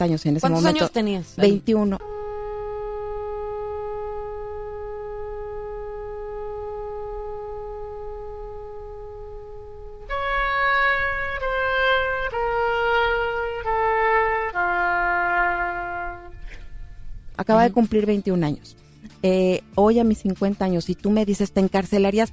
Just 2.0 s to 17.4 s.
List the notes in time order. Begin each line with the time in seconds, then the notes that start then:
2.00 G#4
10.09 C#5
11.41 C5
12.31 A#4
13.64 A4
14.53 F4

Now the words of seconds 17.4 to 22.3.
acaba de cumplir 21 años. Eh, hoy a mis 50 años, si tú me dices, ¿te encarcelarías